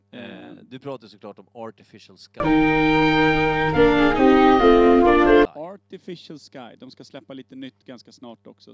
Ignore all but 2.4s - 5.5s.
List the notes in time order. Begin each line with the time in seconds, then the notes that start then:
2.40 D#3 D#4 A#4 G5
3.73 A#3 D4 F5
3.98 G#4
4.13 C4 D#4 G4 D#5
4.59 A3 C4 F4
5.04 A#3 D4 D5
5.25 A3 C5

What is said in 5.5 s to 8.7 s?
Artificial Sky. De ska släppa lite nytt ganska snart också.